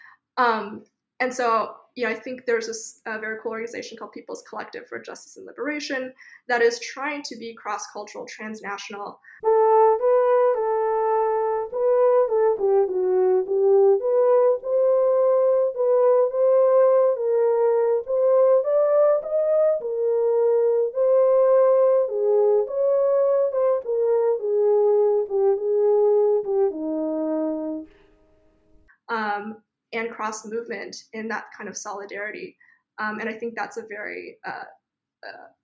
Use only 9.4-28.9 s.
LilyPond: \new Staff \with { instrumentName = "horn" } { \time 4/4 \tempo 4 = 104 a'4 b'4 a'2 | b'4 a'8 g'8 fis'4 g'4 | b'4 c''2 b'4 | c''4. ais'4. c''4 |
d''4 dis''4 ais'2 | c''2 gis'4 cis''4~ | cis''8 c''8 ais'4 gis'4. g'8 | gis'4. g'8 dis'2 | }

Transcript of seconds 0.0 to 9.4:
Um, and so you know i think there's a, very cool organization called people's collective for justice and liberation that is trying to be cross-cultural transnational